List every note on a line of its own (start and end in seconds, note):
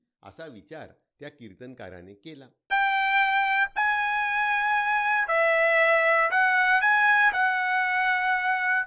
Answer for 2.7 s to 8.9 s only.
2.70 3.70 G5
3.75 5.27 G#5
5.27 6.30 E5
6.31 6.81 F#5
6.81 7.32 G#5
7.32 8.86 F#5